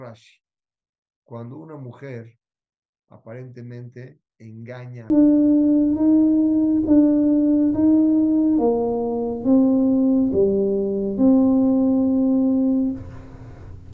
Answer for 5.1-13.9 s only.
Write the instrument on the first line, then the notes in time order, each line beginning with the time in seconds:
tuba
5.10 D4
5.95 D#4
6.86 D4
7.73 D#4
8.58 A#3
9.44 C4
10.32 G3
11.17 C4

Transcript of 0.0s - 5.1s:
Rashi. Cuando una mujer aparentemente engaña